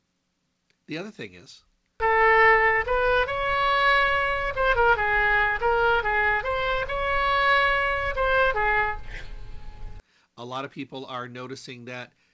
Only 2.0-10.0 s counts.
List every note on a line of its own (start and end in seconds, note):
2.00 2.85 A4
2.86 3.27 B4
3.27 4.53 C#5
4.55 4.75 C5
4.75 4.96 A#4
4.96 5.59 G#4
5.61 6.03 A#4
6.03 6.43 G#4
6.43 6.85 C5
6.88 8.14 C#5
8.15 8.54 C5
8.54 8.96 G#4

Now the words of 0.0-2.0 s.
The other thing is,